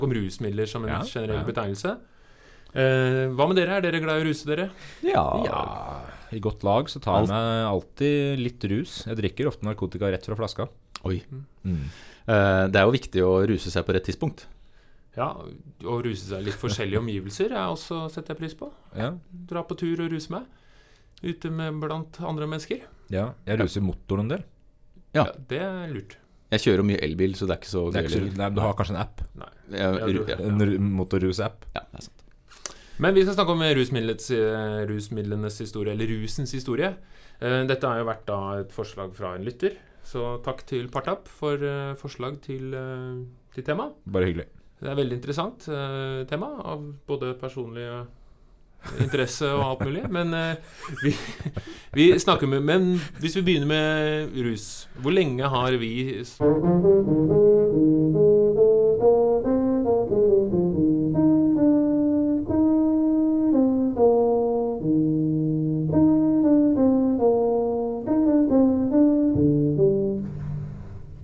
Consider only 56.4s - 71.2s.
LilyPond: \new Staff \with { instrumentName = "tuba" } { \time 4/4 \tempo 4 = 139 dis8 f8 g8 dis8 gis4 dis4 | gis4 a4 ais4 c'4 | ais8 gis8 g8 f8 dis4 dis'4 | d'2 dis'2~ |
dis'8 c'4 ais2 dis8~ | dis2 dis'4~ dis'16 d'8. | c'4 ais2 dis'8 d'8 | c'4 d'4 d4 g4 | }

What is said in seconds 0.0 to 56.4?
snakke om rusmidler som en Ja, generell ja. betegnelse. Eh, hva med dere? Er dere glad i å ruse dere? Ja. Ja, I godt lag så tar jeg meg alltid litt rus. Jeg drikker ofte narkotika rett fra flaska. Oi. Mm. Eh, Det er jo viktig å ruse seg på rett tidspunkt. Ja, Å ruse seg litt forskjellige omgivelser er også setter jeg pris på. Ja. Dra på tur og ruse meg. Ute med blant andre mennesker. ja. Jeg ruser motoren en del. Ja. Det er lurt. Jeg kjører mye elbil, så det er ikke så Det er ikke gøy. du har kanskje en app? Nei. Jeg- Ja, du- ja, En ru- motorrus-app? ja, det er sant. Men vi skal snakke om rusmidlets, eh, rusmidlenes historie, eller rusens historie. Eh, Dette har jo vært da et forslag fra en lytter, så takk til Partap for eh, forslag til, til tema. Bare hyggelig. Det er veldig interessant tema, av både personlig interesse og alt mulig. Men vi, vi snakker med Men hvis vi begynner med rus Hvor lenge har vi